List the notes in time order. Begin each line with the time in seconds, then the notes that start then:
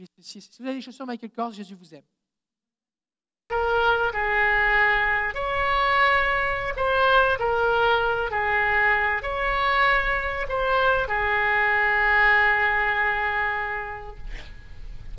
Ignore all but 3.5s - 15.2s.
3.50 A#4
4.13 G#4
5.34 C#5
6.76 C5
7.39 A#4
8.30 G#4
9.22 C#5
10.49 C5
11.07 G#4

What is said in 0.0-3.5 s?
si, si vous avez des chaussures Michael Kors, Jésus vous aime.